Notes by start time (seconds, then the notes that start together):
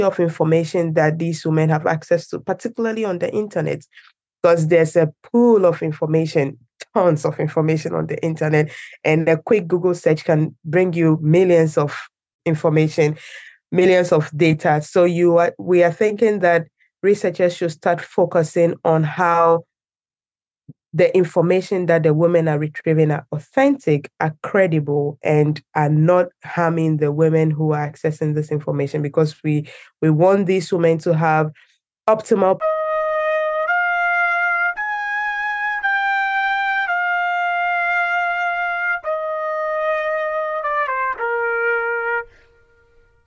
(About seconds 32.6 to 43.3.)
32.60 D#5
33.67 F5
34.75 G#5
35.82 G5
36.87 F5
39.03 D#5
40.63 D5
40.87 C5
41.19 A#4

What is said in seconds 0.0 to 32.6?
of information that these women have access to, particularly on the internet, because there's a pool of information, tons of information on the internet, and a quick Google search can bring you millions of information, millions of data. So you are, we are thinking that researchers should start focusing on how the information that the women are retrieving are authentic, are credible, and are not harming the women who are accessing this information because we we want these women to have optimal